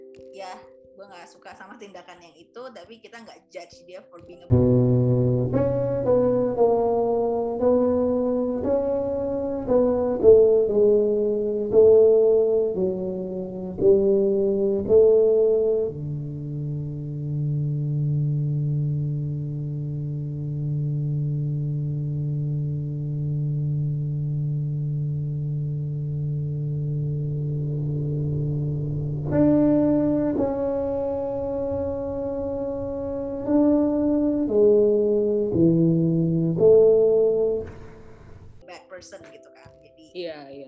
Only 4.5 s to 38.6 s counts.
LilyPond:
\new Staff \with { instrumentName = "tuba" } { \time 4/4 \tempo 4 = 58 b,4 cis'8 b8 ais4 b4 | cis'4 b8 a8 gis4 a4 | fis4 g4 a4 d4~ | d1~ |
d1~ | d1 | d'4 cis'2. | d'4 gis4 e4 a4 | }